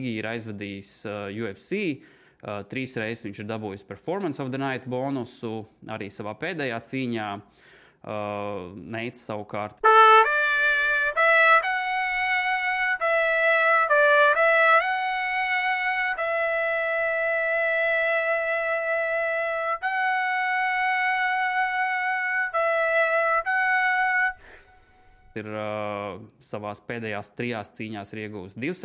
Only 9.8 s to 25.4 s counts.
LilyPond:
\new Staff \with { instrumentName = "trumpet" } { \time 4/4 \tempo 4 = 132 a'4 d''2 e''4 | fis''2. e''4~ | e''4 d''4 e''4 fis''4~ | fis''2 e''2~ |
e''1~ | e''2 fis''2~ | fis''1 | e''2 fis''2 | }